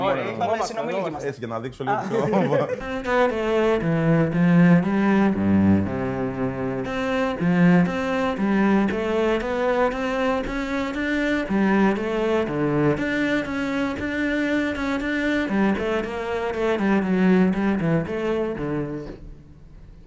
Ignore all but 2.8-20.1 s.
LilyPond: \new Staff \with { instrumentName = "cello" } { \time 4/4 \tempo 4 = 118 c'8 b8 a4 e4 f4 | g4 g,4 c2 | c'4 f4 c'4 g4 | a4 b4 c'4 cis'4 |
d'4 g4 a4 d4 | d'4 cis'4 d'4. cis'8 | d'4 g8 a8 ais4 a8 g8 | fis4 g8 e8 a4 d4 | }